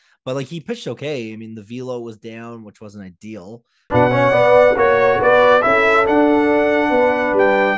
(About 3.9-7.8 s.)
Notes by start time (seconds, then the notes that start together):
3.90 B2 D4 B4 F#5
4.11 C#4 C#5
4.31 B3 D5
4.76 A#3 F#4 C#5
5.19 B3 B4 D5
5.61 C#4 E4 A4 E5
6.05 D4 F#5
6.89 B3 B4
7.33 G3 G5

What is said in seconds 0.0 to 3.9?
but like he pitched okay. I mean, the velo was down, which wasn't ideal,